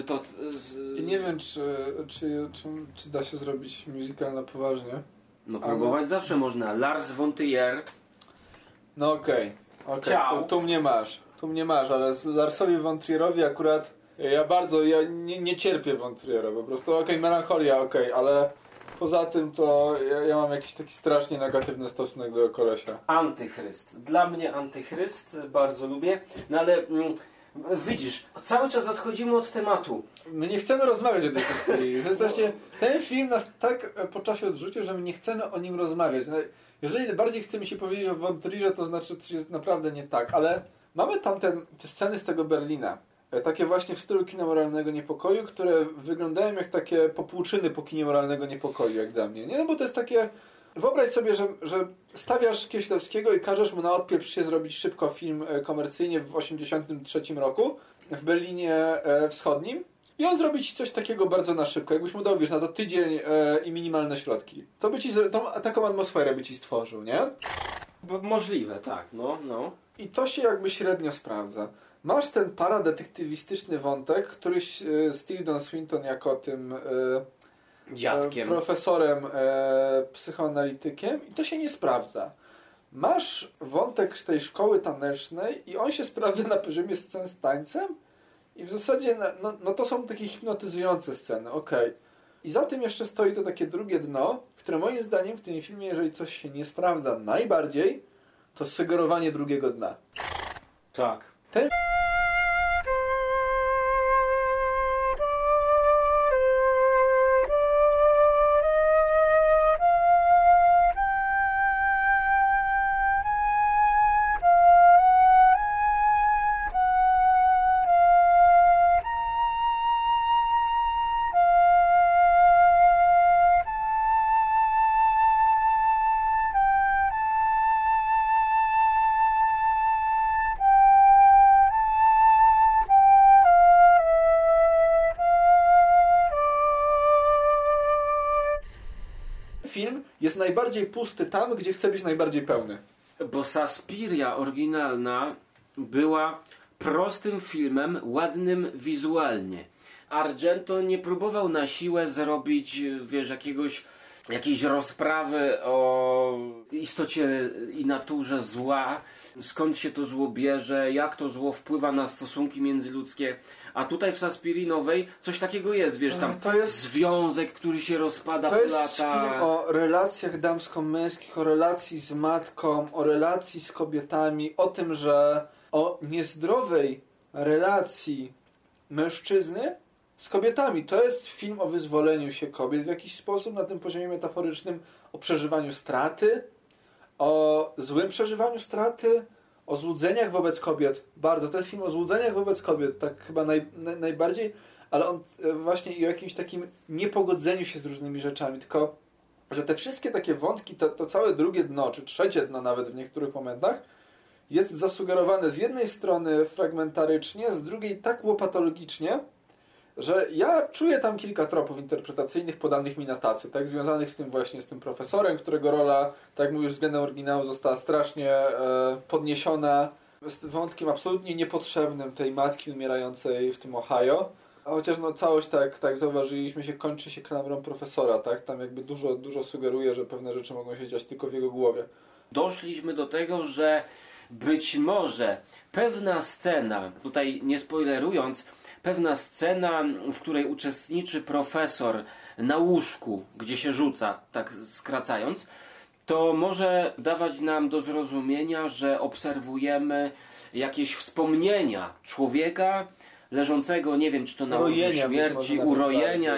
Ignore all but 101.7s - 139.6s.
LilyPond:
\new Staff \with { instrumentName = "flute" } { \time 4/4 \tempo 4 = 52 f''4 c''2 d''4 | c''4 d''4 dis''4 f''4 | g''2 gis''4 f''8 fis''8 | gis''4 fis''4 f''4 ais''4~ |
ais''4 f''2 a''4~ | a''4. g''8 a''2~ | a''4 g''4 a''4 g''8 f''8 | e''4 f''4 d''2 | }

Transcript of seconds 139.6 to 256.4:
film jest najbardziej pusty tam, gdzie chce być najbardziej pełny. Bo Saspiria oryginalna była prostym filmem, ładnym wizualnie. Argento nie próbował na siłę zrobić, wiesz, jakiegoś jakiejś rozprawy o istocie i naturze zła, skąd się to zło bierze, jak to zło wpływa na stosunki międzyludzkie. A tutaj w Saspirinowej coś takiego jest, wiesz, tam To jest- związek, który się rozpada To po jest lata. film o relacjach damsko-męskich, o relacji z matką, o relacji z kobietami, o tym, że o niezdrowej relacji mężczyzny z kobietami. To jest film o wyzwoleniu się kobiet w jakiś sposób na tym poziomie metaforycznym, o przeżywaniu straty, o złym przeżywaniu straty, o złudzeniach wobec kobiet. Bardzo. To jest film o złudzeniach wobec kobiet, tak chyba naj, naj, najbardziej, ale on e, właśnie i o jakimś takim niepogodzeniu się z różnymi rzeczami. Tylko, że te wszystkie takie wątki, to, to całe drugie dno, czy trzecie dno nawet w niektórych momentach, jest zasugerowane z jednej strony fragmentarycznie, z drugiej tak łopatologicznie, że ja czuję tam kilka tropów interpretacyjnych podanych mi na tacy, tak, związanych z tym właśnie, z tym profesorem, którego rola, tak mówisz, względem oryginału została strasznie e, podniesiona, z wątkiem absolutnie niepotrzebnym tej matki umierającej w tym Ohio. A chociaż no całość, tak, tak zauważyliśmy się, kończy się klamrą profesora, tak, tam jakby dużo, dużo sugeruje, że pewne rzeczy mogą się dziać tylko w jego głowie. doszliśmy do tego, że być może pewna scena, tutaj nie spoilerując, pewna scena, w której uczestniczy profesor na łóżku, gdzie się rzuca, tak skracając, to może dawać nam do zrozumienia, że obserwujemy jakieś wspomnienia człowieka leżącego, nie wiem, czy to na łożu śmierci, urojenia,